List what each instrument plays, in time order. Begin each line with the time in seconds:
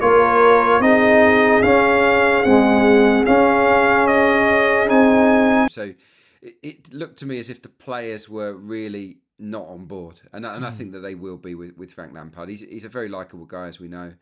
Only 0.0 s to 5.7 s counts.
0.00 tuba A#3, trombone F4, horn A#4, trumpet C#5
0.79 tuba C4, trombone D#4, horn G#4, trumpet D#5
1.62 tuba C#4, trombone C#4, trumpet F5
2.43 trombone G#3, tuba C4, trumpet F#5
3.25 trombone C#4, tuba C#4, trumpet F5
4.06 trumpet D#5
4.87 tuba C4, trombone D#4, trumpet G#5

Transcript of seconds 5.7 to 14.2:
So it, it looked to me as if the players were really not on board, and and mm. I hmm. think that they will be with, with Frank Lampard. He's he's a very likable guy, as we know,